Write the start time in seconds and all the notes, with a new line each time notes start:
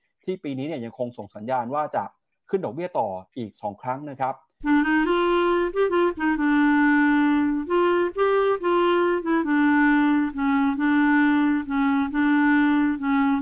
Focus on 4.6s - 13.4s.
4.63 D4
4.83 D#4
5.05 F4
5.73 G4
5.89 F4
6.17 D#4
6.36 D4
7.66 F4
8.15 G4
8.60 F4
9.22 E4
9.43 D4
10.33 C#4
10.76 D4
11.65 C#4
12.10 D4
12.98 C#4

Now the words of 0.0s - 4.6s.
ที่ปีนี้เนี่ยยังคงส่งสัญญาณว่าจะ ขึ้นดอกเบี้ยต่ออีก 2 ครั้งนะครับ